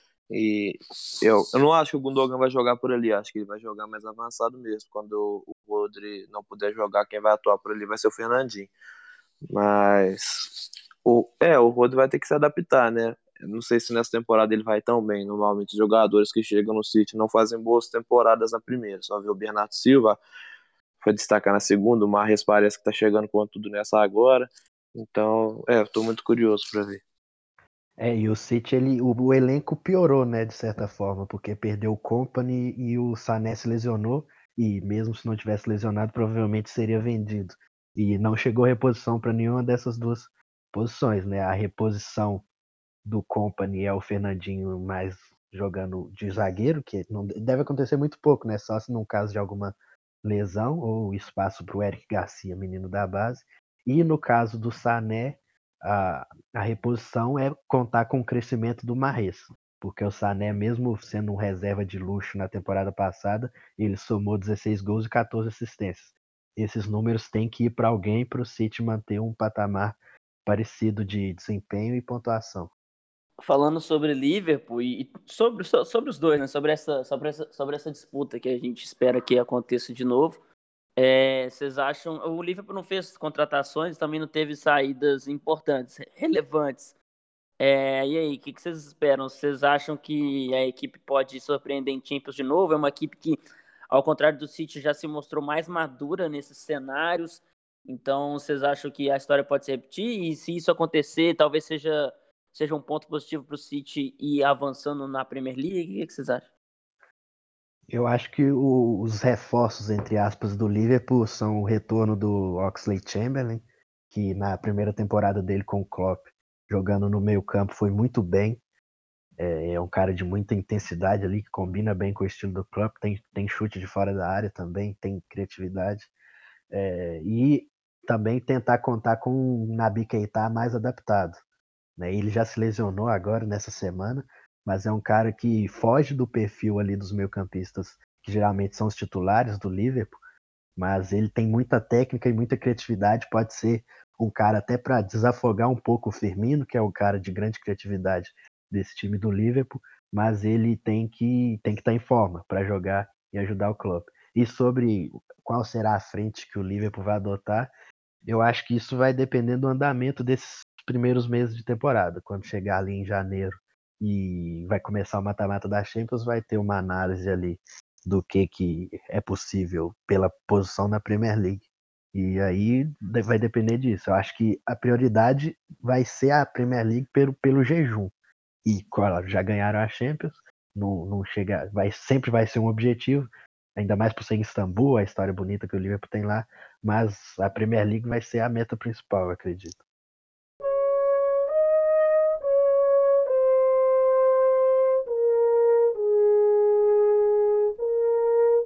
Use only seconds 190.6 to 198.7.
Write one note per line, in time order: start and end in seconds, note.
190.60 191.48 C#5
191.48 192.37 D#5
192.40 193.26 C#5
193.26 195.05 C5
195.06 195.94 A#4
195.94 197.74 G#4
197.78 198.65 A#4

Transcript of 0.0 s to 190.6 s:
E eu, eu não acho que o Gundogan vai jogar por ali, acho que ele vai jogar mais avançado mesmo. Quando o Rodri não puder jogar, quem vai atuar por ali vai ser o Fernandinho. Mas o, é, o Rodri vai ter que se adaptar, né? não sei se nessa temporada ele vai tão bem. Normalmente jogadores que chegam no City não fazem boas temporadas na primeira. Só viu o Bernardo Silva, foi destacar na segunda, o Marres parece que tá chegando com tudo nessa agora. Então, é, eu tô muito curioso para ver. É, e o City, ele, o, o, elenco piorou, né, de certa forma, porque perdeu o Company e o Sané se lesionou, e mesmo se não tivesse lesionado, provavelmente seria vendido. E não chegou reposição para nenhuma dessas duas posições, né? A reposição do Company é o Fernandinho mais jogando de zagueiro, que não deve acontecer muito pouco, né? Só se num caso de alguma lesão ou espaço para o Eric Garcia, menino da base. E no caso do Sané, a, a reposição é contar com o crescimento do Marres, porque o Sané, mesmo sendo um reserva de luxo na temporada passada, ele somou 16 gols e 14 assistências. Esses números têm que ir para alguém para o City manter um patamar parecido de desempenho e pontuação. Falando sobre Liverpool e sobre, sobre os dois, né? sobre, essa, sobre, essa, sobre essa disputa que a gente espera que aconteça de novo. É, vocês acham. O Liverpool não fez contratações, também não teve saídas importantes, relevantes. É, e aí, o que, que, vocês esperam? Vocês acham que a equipe pode surpreender em Champions de novo? É uma equipe que, ao contrário do City, já se mostrou mais madura nesses cenários. Então, vocês acham que a história pode se repetir? E se isso acontecer, talvez seja, seja um ponto positivo para o City ir avançando na Premier League? O que vocês acham? Eu acho que o, os reforços, entre aspas, do Liverpool são o retorno do Oxley Chamberlain, que na primeira temporada dele com o Klopp, jogando no meio campo, foi muito bem. É, é, um cara de muita intensidade ali, que combina bem com o estilo do Klopp, tem, tem chute de fora da área também, tem criatividade. É, e também tentar contar com um Nabi Keita mais adaptado. Né? Ele já se lesionou agora nessa semana, mas é um cara que foge do perfil ali dos meio-campistas, que geralmente são os titulares do Liverpool, mas ele tem muita técnica e muita criatividade, pode ser um cara até para desafogar um pouco o Firmino, que é o cara de grande criatividade desse time do Liverpool, mas ele tem que tem que estar tá em forma para jogar e ajudar o Klopp. E sobre qual será a frente que o Liverpool vai adotar, eu acho que isso vai depender do andamento desses primeiros meses de temporada. Quando chegar ali em janeiro e vai começar o mata-mata da Champions, vai ter uma análise ali do que, que é possível pela posição na Premier League. E aí vai depender disso. Eu acho que a prioridade vai ser a Premier League pelo, pelo jejum. E claro, já ganharam a Champions, não, não chega, vai, sempre vai ser um objetivo, ainda mais por ser em Istambul, a história bonita que o Liverpool tem lá, mas a Premier League vai ser a meta principal, eu acredito.